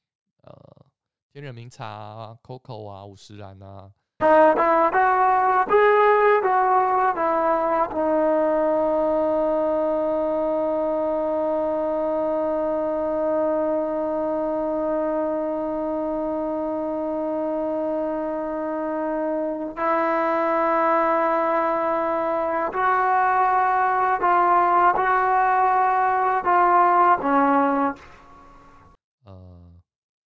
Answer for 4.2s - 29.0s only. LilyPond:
\new Staff \with { instrumentName = "trombone" } { \time 4/4 \tempo 4 = 81 dis'8 e'8 fis'4 gis'4 fis'4 | e'4 dis'2.~ | dis'1~ | dis'1~ |
dis'1~ | dis'4 e'2.~ | e'4 fis'2 f'4 | fis'2 f'4 cis'4 | }